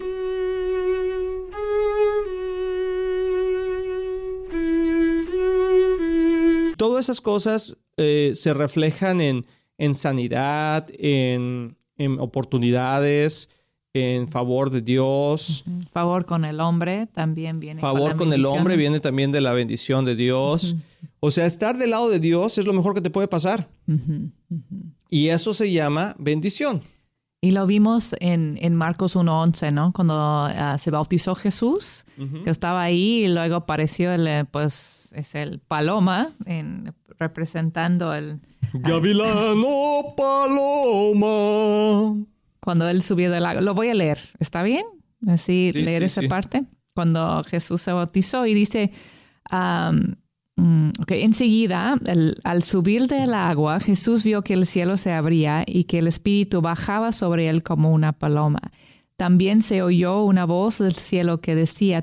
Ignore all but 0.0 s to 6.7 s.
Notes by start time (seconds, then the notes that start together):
0.00 F#4
1.52 G#4
2.25 F#4
4.52 E4
5.27 F#4
5.98 E4